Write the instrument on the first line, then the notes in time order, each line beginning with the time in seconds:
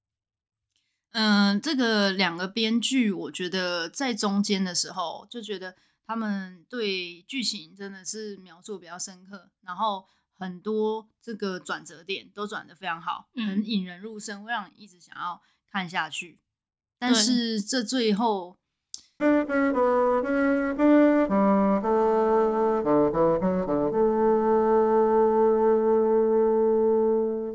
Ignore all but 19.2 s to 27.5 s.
bassoon
19.20 D4
19.48 C#4
19.73 B3
20.22 C#4
20.77 D4
21.29 G3
21.82 A3
22.83 D3
23.12 E3
23.40 F#3
23.66 D3
23.91 A3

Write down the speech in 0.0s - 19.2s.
嗯、呃，这个两个编剧，我觉得在中间的时候就觉得他们对剧情真的是描述比较深刻，然后很多这个转折点都转的非常好，很引人入胜，会让你一直想要看下去。但是这最后。